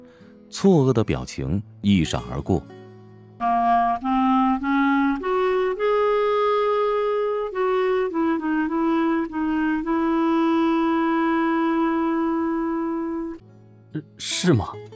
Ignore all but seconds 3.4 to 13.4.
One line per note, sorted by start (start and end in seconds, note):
3.40 3.98 A#3
4.01 4.59 C4
4.59 5.18 C#4
5.19 5.76 F#4
5.76 7.52 G#4
7.52 8.10 F#4
8.10 8.38 E4
8.38 8.68 D#4
8.68 9.27 E4
9.29 9.83 D#4
9.83 13.36 E4